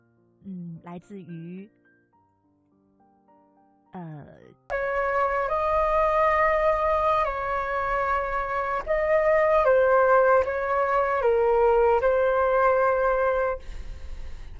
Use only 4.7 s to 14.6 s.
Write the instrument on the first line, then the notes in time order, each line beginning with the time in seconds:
flute
4.70 C#5
5.48 D#5
7.24 C#5
8.86 D#5
9.64 C5
10.45 C#5
11.21 A#4
12.01 C5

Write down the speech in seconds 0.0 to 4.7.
嗯，来自于呃